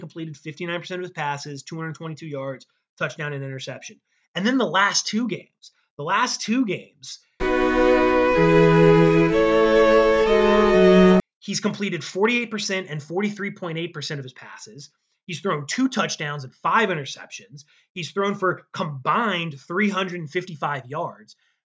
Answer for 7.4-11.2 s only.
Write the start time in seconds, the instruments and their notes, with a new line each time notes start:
7.40 cello B3, viola D#4, violin F#4 B4
8.33 cello E3, viola E4, violin G#4
9.29 cello A3, violin A4 C#5
10.26 cello G#3, viola F#4, violin D#5
10.74 cello F#3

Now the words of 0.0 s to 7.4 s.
completed 59% of his passes, 222 yards, touchdown and interception. And then the last two games, the last two games,